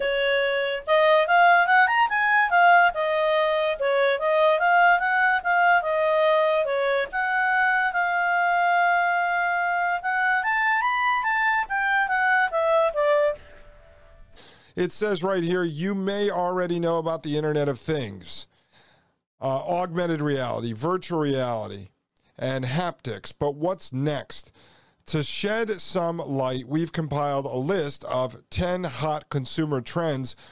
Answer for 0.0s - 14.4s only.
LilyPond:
\new Staff \with { instrumentName = "clarinet" } { \time 4/4 \tempo 4 = 144 cis''2 dis''4 f''4 | fis''8 ais''8 gis''4 f''4 dis''4~ | dis''4 cis''4 dis''4 f''4 | fis''4 f''4 dis''2 |
cis''4 fis''2 f''4~ | f''1 | fis''4 a''4 b''4 a''4 | g''4 fis''4 e''4 d''4 | }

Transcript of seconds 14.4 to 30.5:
It says right here, you may already know about the Internet of Things, uh, augmented reality, virtual reality, and haptics. But what's next? To shed some light, we've compiled a list of 10 hot consumer trends